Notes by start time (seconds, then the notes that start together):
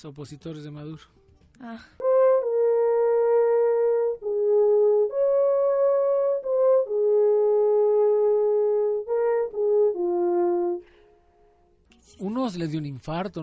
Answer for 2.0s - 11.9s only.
2.00 C5
2.42 A#4
4.22 G#4
5.09 C#5
6.43 C5
6.86 G#4
9.06 A#4
9.53 G#4
9.94 F4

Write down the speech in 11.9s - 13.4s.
qué chiste. Uno le dio un infarto,